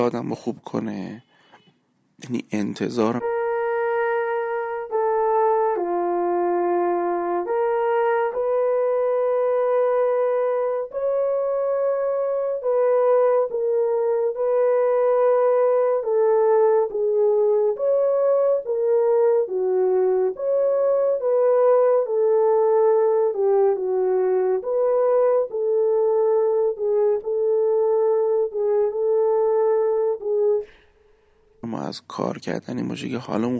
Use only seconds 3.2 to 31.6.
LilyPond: \new Staff \with { instrumentName = "horn" } { \time 4/4 \tempo 4 = 70 ais'2 a'4 f'4~ | f'4 ais'4 b'2~ | b'4 cis''2 b'4 | ais'4 b'2 a'4 |
gis'4 cis''4 ais'4 fis'4 | cis''4 b'4 a'4. g'8 | fis'4 b'4 a'4. gis'8 | a'4. gis'8 a'4. gis'8 | }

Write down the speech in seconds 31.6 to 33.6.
ما از کار کردن این باشه که حالمون